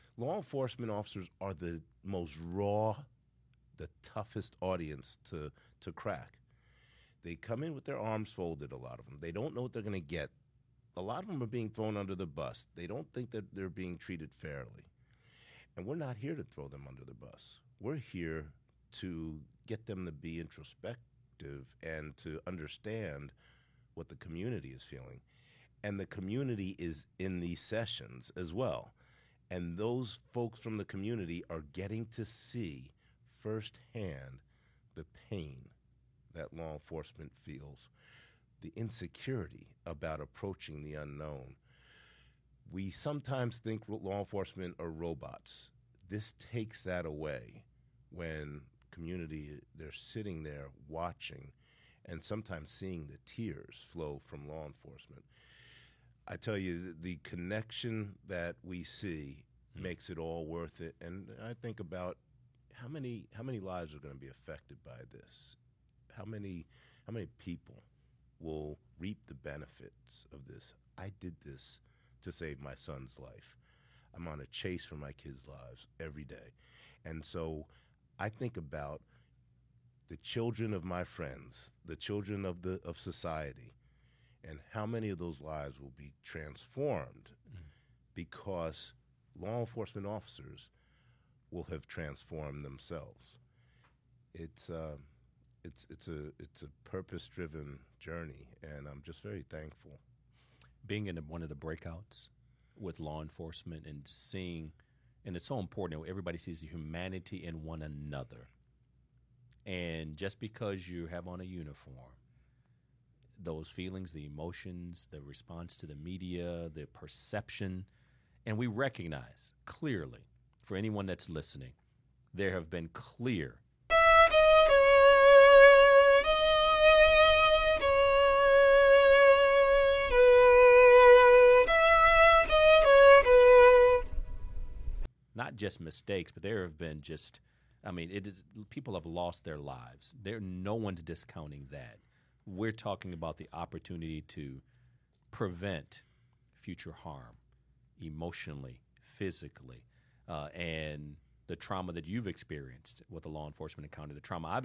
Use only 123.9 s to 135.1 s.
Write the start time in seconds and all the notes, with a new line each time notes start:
123.90 E5
124.30 D#5
124.68 C#5
126.24 D#5
127.80 C#5
130.10 B4
131.67 E5
132.49 D#5
132.84 C#5
133.24 B4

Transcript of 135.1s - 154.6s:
not just mistakes, but there have been just I mean, it is, people have lost their lives. There, no one's discounting that. We're talking about the opportunity to prevent future harm, emotionally, physically, uh, and the trauma that you've experienced with a law enforcement encounter, the trauma I've